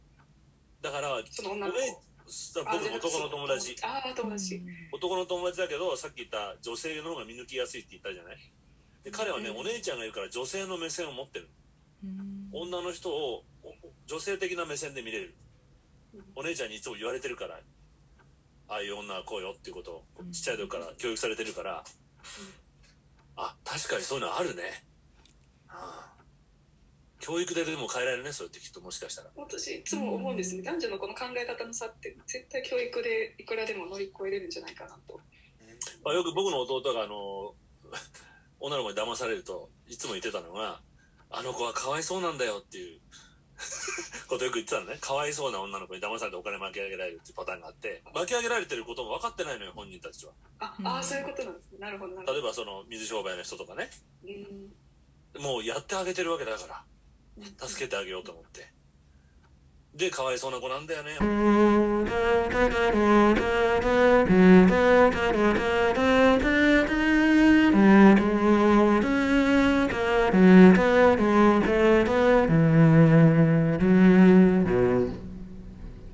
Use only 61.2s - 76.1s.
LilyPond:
\new Staff \with { instrumentName = "cello" } { \time 4/4 \tempo 4 = 138 gis2 ais4 b8 ais8 | gis4 ais4 b4 fis4 | b4 ais8 gis8 ais4 c'4 | d'4 dis'2 g4 |
gis2 cis'2 | ais4 fis4 b4 gis4 | a4 b4 e2~ | e4 fis2 b,4 | }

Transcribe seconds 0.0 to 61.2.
だからその女の子。僕の男の友達。ああ友達。男の友達だけどさっき言った女性の方が見抜きやすいって言ったじゃない？で彼はね、うん。お姉ちゃんがいるから女性の目線を持ってる。うん。女の人をお女性的な目線で見れる。お姉ちゃんにいつも言われてるからああいう女はこうよっていうことをうん。ちっちゃい時から教育されてるから、あ確かにそういうのあるね、はあ教育ででも変えられるね、それってきっともしかしたら。私いつも思うんですね。男女のこの考え方の差って絶対教育でいくらでも乗り越えれるんじゃないかなと。まあ、よく僕の弟があの、女の子に騙されると、いつも言ってたのが、あの子はかわいそうなんだよっていうことよく言ってたのね。かわいそうな女の子に騙されてお金巻き上げられるっていうパターンがあって、巻き上げられてることも分かってないのよ、本人たちは。あ、うん。ああそういうことなんですね。なるほどなるほ例えばその水商売の人とかね、どうん。もうやってあげてるわけだから、助けてあげようと思って。で、かわいそうな子なんだよね。